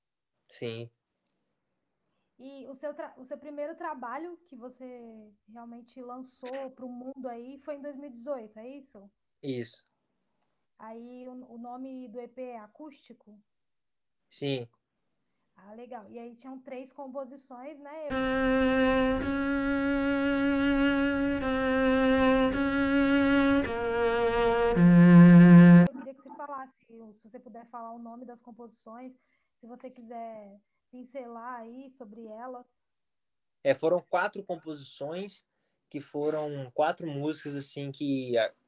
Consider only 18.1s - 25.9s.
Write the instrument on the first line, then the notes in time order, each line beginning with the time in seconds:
cello
18.10 C4
19.22 C#4
21.41 C4
22.53 C#4
23.65 A#3
24.75 F3